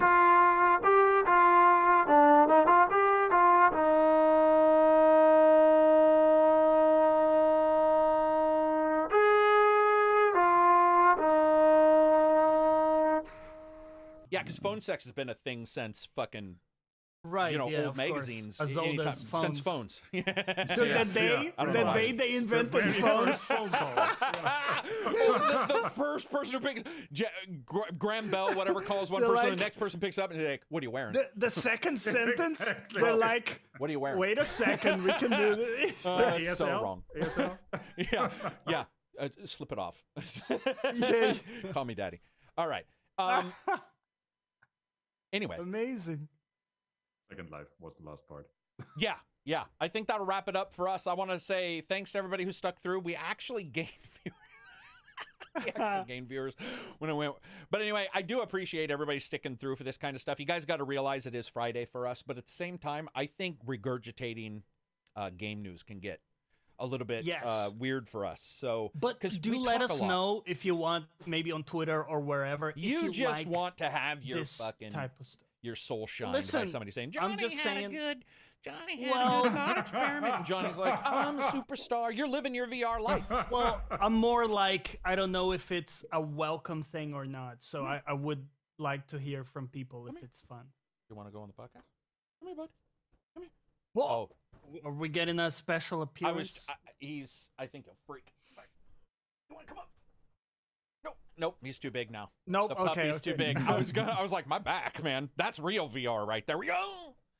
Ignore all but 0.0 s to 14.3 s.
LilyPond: \new Staff \with { instrumentName = "trombone" } { \time 4/4 \tempo 4 = 145 f'2 g'4 f'4~ | f'4 d'4 dis'8 f'8 g'4 | f'4 dis'2.~ | dis'1~ |
dis'1~ | dis'2 gis'2~ | gis'4 f'2 dis'4~ | dis'1 | }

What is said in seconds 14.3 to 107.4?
Yeah, because phone sex has been a thing since fucking right. you know yeah, old of course. magazines As old anytime- as phones. since phones. The, Yes, the day, yeah. The know day they invented very phones. first phone call. Oh, the, the first person who picks Graham Bell, whatever, calls one They're person, like- the next person picks up and they're like, "What are you wearing? The, the second sentence, Exactly. they're like, What are you wearing?" wait a second, we can do this. Uh, that's so wrong. ASL? yeah, yeah. Uh, slip it off. Yeah. Call me daddy. All right. Um. Anyway, Amazing. Second Life was the last part. yeah, yeah. I think that'll wrap it up for us. I want to say thanks to everybody who stuck through. We actually gained viewers. we actually gained viewers when I went. But anyway, I do appreciate everybody sticking through for this kind of stuff. You guys got to realize it is Friday for us, but at the same time, I think regurgitating uh, game news can get a little bit Yes. uh, weird for us. So, But 'cause do let us know if you want, maybe on Twitter or wherever. if You, you just like want to have your this fucking type of stuff. Your soul shined Listen, by somebody saying I'm Johnny just had saying- a good Johnny had Well- a good thought experiment. And Johnny's like, I'm a superstar. You're living your VR life. Well, I'm more like I don't know if it's a welcome thing or not. So mm-hmm. I, I would like to hear from people if here. it's fun. You want to go on the podcast? Come here, bud. Come here. Whoa, Oh, are we getting a special I appearance? was. I, he's. I think a freak. You want to come up? Nope. Nope. He's too big now. nope. The puppy's okay, okay. too big. I was gonna. I was like, my back, man. That's real VR right there. Oh,